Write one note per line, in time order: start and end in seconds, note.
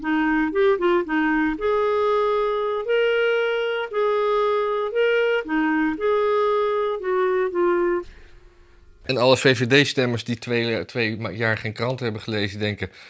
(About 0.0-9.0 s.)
0.00 0.52 D#4
0.52 0.78 G4
0.78 1.04 F4
1.04 1.56 D#4
1.58 2.85 G#4
2.85 3.88 A#4
3.91 4.92 G#4
4.92 5.43 A#4
5.44 5.96 D#4
5.97 6.99 G#4
6.99 7.50 F#4
7.50 8.02 F4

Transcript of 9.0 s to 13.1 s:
En alle VVD-stemmers die twee, twee jaar geen krant hebben gelezen, denken: